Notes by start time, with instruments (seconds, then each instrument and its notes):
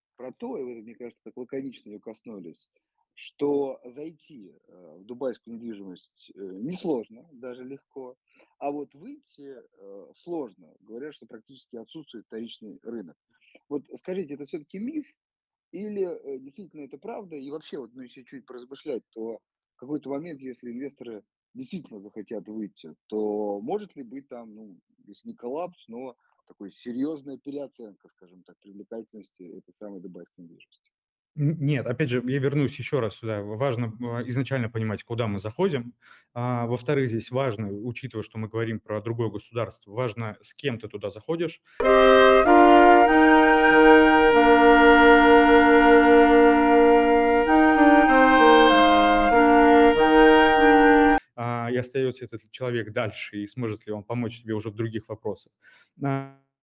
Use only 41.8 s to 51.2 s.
41.80 bassoon C4, clarinet G4, oboe C5, flute D#5
42.44 bassoon D4, clarinet F4, oboe A#4, flute F5
43.04 clarinet D#4, bassoon D#4, flute G5
43.71 bassoon D#3
44.31 bassoon A#3, clarinet D4, flute F5
47.45 clarinet D#4, bassoon D#4, flute G5
47.75 bassoon D4
48.07 bassoon C4, oboe C5
48.38 bassoon A#3
48.68 bassoon G#3, flute F5
49.30 bassoon A#3, clarinet D4, oboe A#4
49.94 bassoon D#3, clarinet D#4, flute G5
50.56 clarinet D4